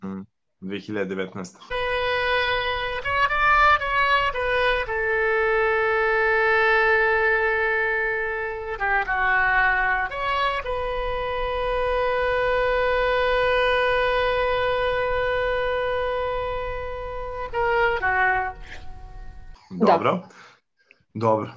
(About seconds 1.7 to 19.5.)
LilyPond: \new Staff \with { instrumentName = "oboe" } { \time 4/4 \tempo 4 = 114 b'2~ b'8 cis''8 d''4 | cis''4 b'4 a'2~ | a'1~ | a'4. g'8 fis'2 |
cis''4 b'2.~ | b'1~ | b'1~ | b'2 ais'4 fis'4 | }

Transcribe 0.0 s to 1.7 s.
Mm, 2019.